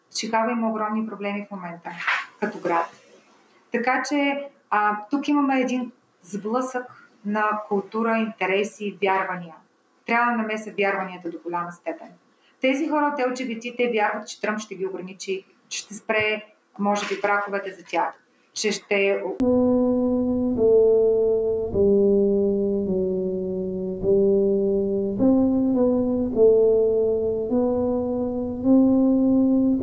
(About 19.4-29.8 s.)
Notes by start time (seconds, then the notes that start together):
19.40 B3
20.56 A3
21.72 G3
22.86 F#3
24.02 G3
25.18 C4
25.74 B3
26.34 A3
27.49 B3
28.63 C4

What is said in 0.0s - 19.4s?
Чикаго има огромни проблеми в момента като град. Така че а, тук имаме един сблъсък на култура, интереси, вярвания. Трябва да намеса вярванията до голяма степен. Тези хора от LGBT, те вярват, че Тръмп ще ги ограничи, че ще спре, може би, браковете за тях, че ще